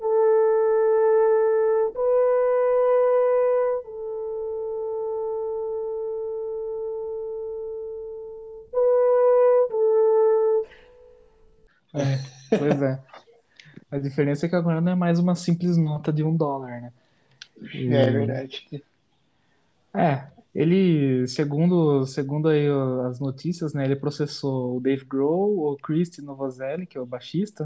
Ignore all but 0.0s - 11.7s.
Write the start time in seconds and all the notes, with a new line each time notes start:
0.00 A4
1.94 B4
3.84 A4
8.72 B4
9.70 A4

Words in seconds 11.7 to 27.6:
É, pois é. A diferença é que agora não é mais uma simples nota de um dólar, né? E... É verdade. É, ele, segundo, segundo aí as notícias, né, ele processou o Dave Grohl, o Christy Novoselli, que é o baixista,